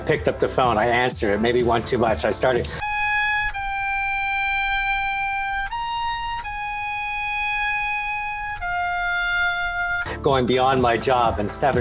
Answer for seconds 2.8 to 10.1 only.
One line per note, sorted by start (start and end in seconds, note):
2.80 3.52 G#5
3.53 5.70 G5
5.70 6.42 A#5
6.44 8.60 G#5
8.60 10.05 F5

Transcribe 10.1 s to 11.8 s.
going beyond my job, and seven